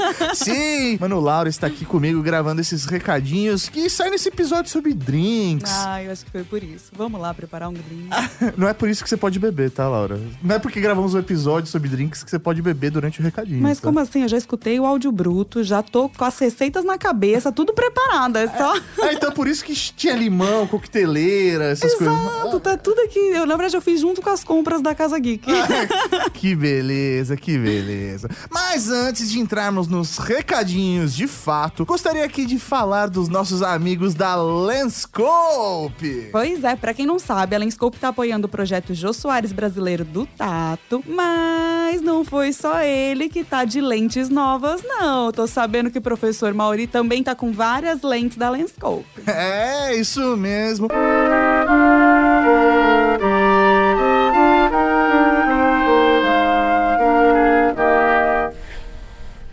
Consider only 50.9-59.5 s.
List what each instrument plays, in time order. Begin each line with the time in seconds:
50.90 bassoon C4, clarinet D#4, oboe A4, flute D#5
51.29 oboe G4
51.65 clarinet D4, bassoon D4, oboe F4, flute F5
52.42 bassoon A#3, oboe A#4
52.80 bassoon A3
53.18 bassoon G3, clarinet G4, oboe D5, flute A#5
53.94 bassoon C4, oboe D#5, flute A5
54.31 bassoon D4, clarinet F4, oboe F5
54.70 bassoon D#4, clarinet D#4, oboe A#4, flute G5
55.08 bassoon D4
55.44 bassoon C4, oboe C5
55.85 bassoon A#3
56.22 bassoon G#3, flute F5
56.97 bassoon A#3, clarinet D4, oboe A#4
57.33 oboe G#4
57.74 bassoon D#3, clarinet A#3, oboe G4, flute D#5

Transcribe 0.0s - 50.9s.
Sim, Mano Laura está aqui comigo gravando esses recadinhos que saem nesse episódio sobre drinks. Ah, eu acho que foi por isso. Vamos lá preparar um drink. Não é por isso que você pode beber, tá, Laura? Não é porque gravamos um episódio sobre drinks que você pode beber durante o recadinho. Mas tá? como assim? Eu já escutei o áudio bruto, já tô com as receitas na cabeça, tudo preparado, é só... É, então por isso que tinha limão, coqueteleira, essas Exato, coisas. Exato, tá tudo aqui. Eu, na verdade, eu fiz junto com as compras da Casa Geek. Que beleza, que beleza. Mas antes de entrarmos nos recadinhos de fato, gostaria aqui de falar dos nossos amigos da Lenscope. Pois é, para quem não sabe, a Lenscope tá apoiando o projeto Jô Soares Brasileiro do Tato, mas não foi só ele que tá de lentes novas, não. Tô sabendo que o professor Mauri também tá com várias lentes da Lenscope. É, isso mesmo.